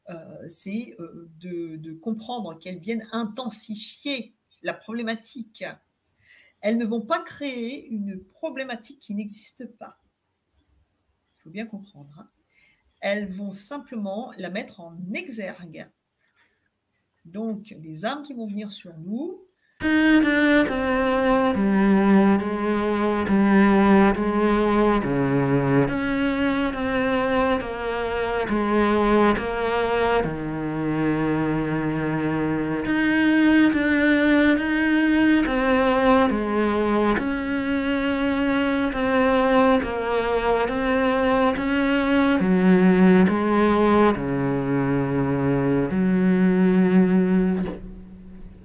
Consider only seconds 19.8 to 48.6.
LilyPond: \new Staff \with { instrumentName = "cello" } { \time 4/4 \tempo 4 = 69 dis'8 d'8 c'4 g4 gis4 | g4 gis4 cis4 cis'4 | c'4 ais4 gis4 ais4 | dis2. dis'4 |
d'4 dis'4 c'4 gis4 | cis'2 c'4 ais4 | c'4 cis'4 fis4 gis4 | cis2 fis2 | }